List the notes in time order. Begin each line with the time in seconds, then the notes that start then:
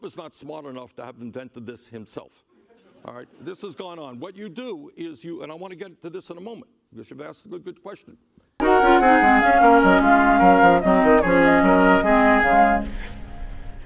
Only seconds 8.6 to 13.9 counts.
8.60 D#4 F#4 A#4 F#5
8.82 C#4 F4
9.00 C4 D#4 G#4
9.21 G#3 C4
9.40 C#4 F5
9.61 A#3 A#4
9.82 F#3 D#5
10.00 G#3 F4 F5
10.39 F#3 A#4
10.61 F3
10.81 F#3 C4 D#4 D#5
11.03 D#3
11.20 F3 C#4 G#4 C#5
11.43 D#5
11.61 F#3 A#4
12.02 G#3 C4 G#4
12.42 C#3 G#3 F5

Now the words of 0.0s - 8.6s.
is not smart enough to have invented this himself. All right, this has gone on. What you do is you, and I want to get to this in a moment because you've asked a good, good question,